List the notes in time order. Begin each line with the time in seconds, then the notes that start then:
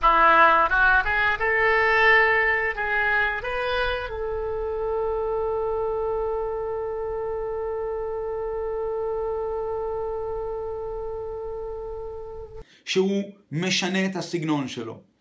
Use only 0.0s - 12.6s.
0.02 E4
0.69 F#4
1.04 G#4
1.39 A4
2.75 G#4
3.42 B4
4.09 A4